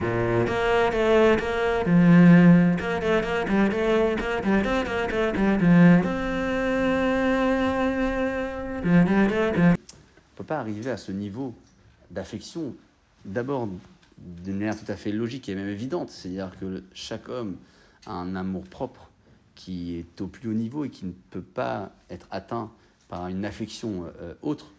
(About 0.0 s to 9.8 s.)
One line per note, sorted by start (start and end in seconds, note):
0.00 0.47 A#2
0.47 0.92 A#3
0.92 1.38 A3
1.39 1.85 A#3
1.85 2.78 F3
2.79 3.01 A#3
3.01 3.23 A3
3.23 3.46 A#3
3.48 3.71 G3
3.71 4.17 A3
4.20 4.43 A#3
4.43 4.64 G3
4.64 4.86 C4
4.86 5.09 A#3
5.10 5.34 A3
5.36 5.59 G3
5.60 6.03 F3
6.03 8.82 C4
8.83 9.06 F3
9.06 9.29 G3
9.29 9.52 A3
9.56 9.75 F3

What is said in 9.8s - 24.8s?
On ne peut pas arriver à ce niveau d'affection, d'abord d'une manière tout à fait logique et même évidente. C'est-à-dire que chaque homme a un amour propre qui est au plus haut niveau et qui ne peut pas être atteint par une affection euh, autre.